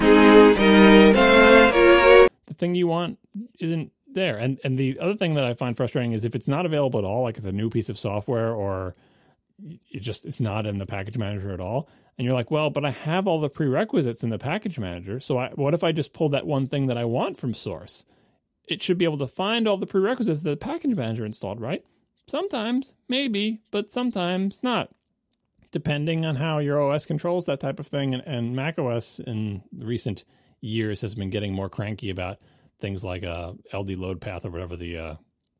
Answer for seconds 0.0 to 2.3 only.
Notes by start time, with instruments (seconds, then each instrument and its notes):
0.00 cello G#3, viola C4, violin D#4 G#4
0.56 cello G3, viola D#4, violin A#4 D#5
1.12 cello A3, viola C4, violin C5 F5
1.68 cello A#3, viola F4, violin A#4 C#5
2.01 viola F#4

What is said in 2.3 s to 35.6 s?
the thing you want isn't there. And and the other thing that I find frustrating is if it's not available at all, like it's a new piece of software or it just it's not in the package manager at all. And you're like, well, but I have all the prerequisites in the package manager. So I, what if I just pull that one thing that I want from source? It should be able to find all the prerequisites that the package manager installed, right? Sometimes, maybe, but sometimes not, depending on how your OS controls that type of thing. And, and Mac OS in recent years has been getting more cranky about things like a LD load path or whatever the uh,